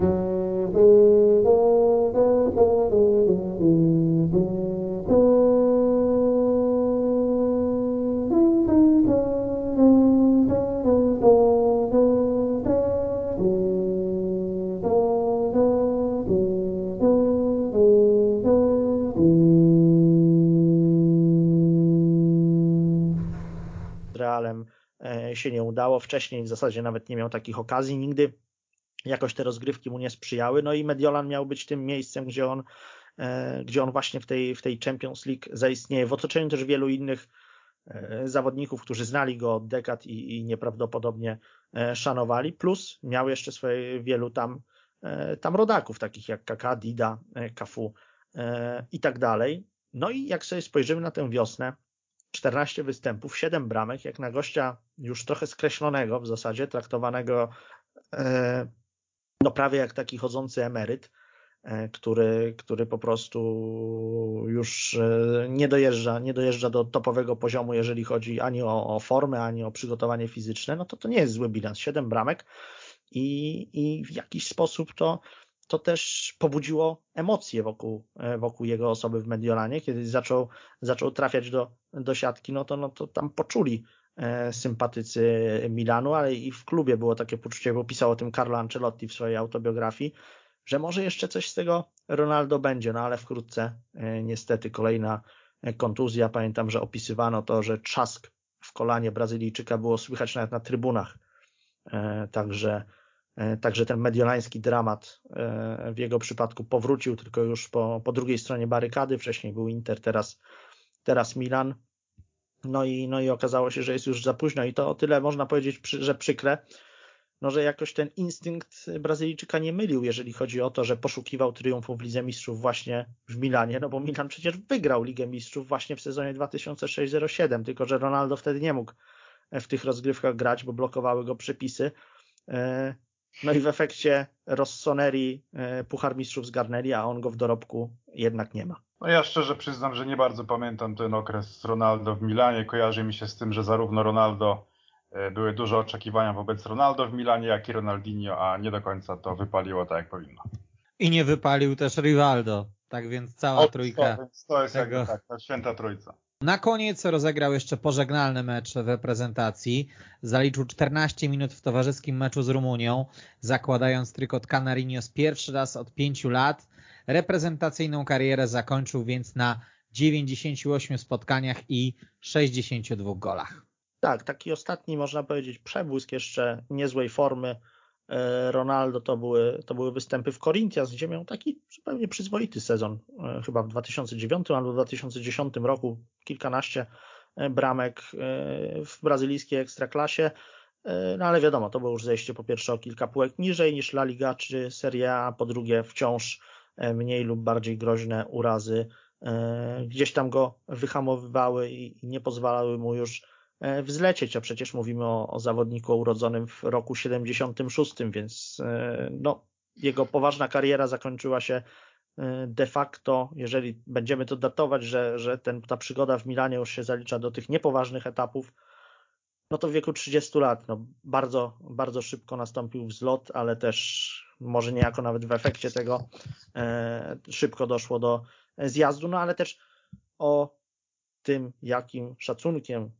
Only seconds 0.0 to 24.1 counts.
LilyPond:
\new Staff \with { instrumentName = "tuba" } { \time 4/4 \tempo 4 = 83 fis4 gis4 ais4 b8 ais8 | gis8 fis8 e4 fis4 b4~ | b2.~ b8 e'8 | dis'8 cis'4 c'4 cis'8 b8 ais8~ |
ais8 b4 cis'4 fis4.~ | fis8 ais4 b4 fis4 b8~ | b8 gis4 b4 e4.~ | e1 | }